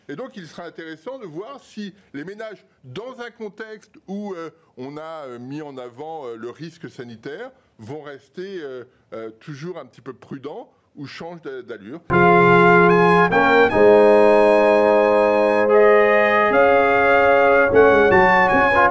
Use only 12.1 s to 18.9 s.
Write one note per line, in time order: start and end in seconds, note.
12.10 13.30 F3
12.10 13.30 F4
12.10 13.31 G#4
12.10 12.89 F5
12.89 13.29 G#5
13.30 13.70 A#3
13.30 13.70 C#4
13.30 13.71 A#4
13.30 13.69 G5
13.69 16.50 G#3
13.69 15.68 D#4
13.69 16.51 C5
13.69 15.69 G#5
15.68 17.68 G#4
15.68 16.52 D#5
16.50 17.70 C#4
16.50 18.70 C#5
16.50 17.72 F5
17.71 17.90 A3
17.71 18.10 C#4
17.71 18.11 F#5
17.90 18.10 G#3
18.10 18.50 F#3
18.10 18.70 F#4
18.10 18.48 A5
18.48 18.90 C#4
18.48 18.88 G#5
18.70 18.90 F4
18.70 18.90 B4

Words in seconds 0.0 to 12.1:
Et donc il sera intéressant de voir si les ménages, dans un contexte où euh, on a euh, mis en avant euh, le risque sanitaire, vont rester toujours un petit peu prudents ou change d'allure.